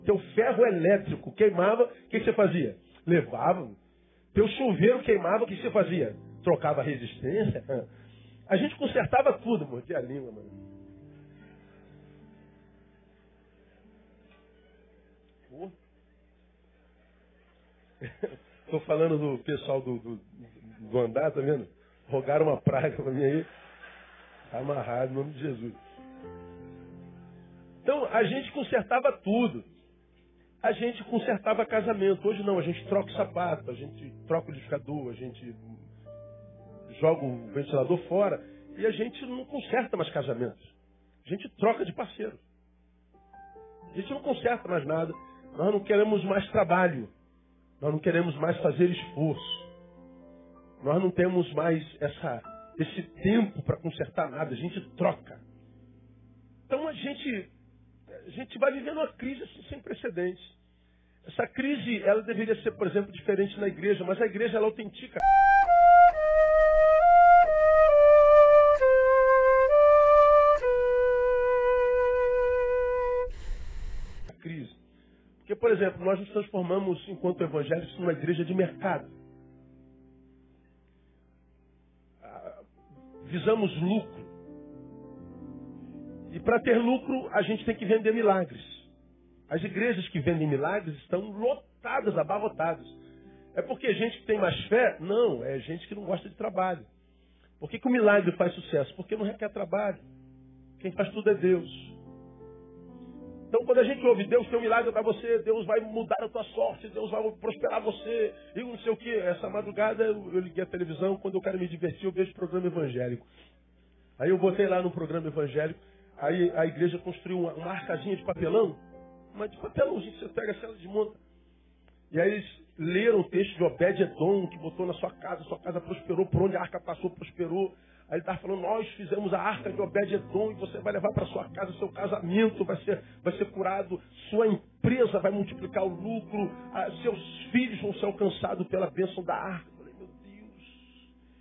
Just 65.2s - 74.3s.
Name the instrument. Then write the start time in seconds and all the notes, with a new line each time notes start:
flute
65.20 G5
65.66 F5
66.12 D#5
67.00 F5
67.45 D#5
67.88 D5
68.79 C5
69.68 D5
70.61 B4